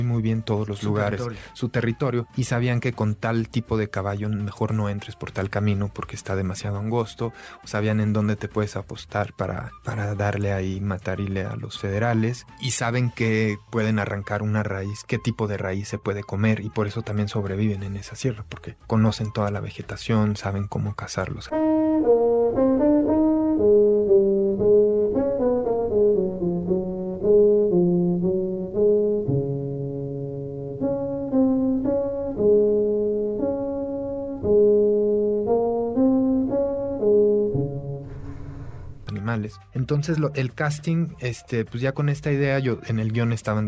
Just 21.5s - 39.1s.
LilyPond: \new Staff \with { instrumentName = "tuba" } { \time 4/4 \tempo 4 = 116 dis'4 ais4 c'8 d'8 dis'4 | gis4 g4 gis4 cis'8 b8 | ais8 gis8 fis8 f8 fis4 gis4 | f4 fis4 gis4 cis4~ |
cis2 cis'4 c'4 | cis'4 gis2 cis'4~ | cis'4 gis2 ais4 | c'4 cis'4 gis4 cis4 | }